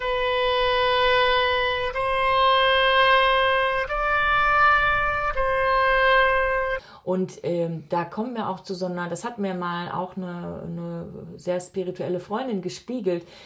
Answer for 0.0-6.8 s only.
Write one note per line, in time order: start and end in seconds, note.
0.00 1.93 B4
1.94 3.87 C5
3.88 5.33 D5
5.35 6.79 C5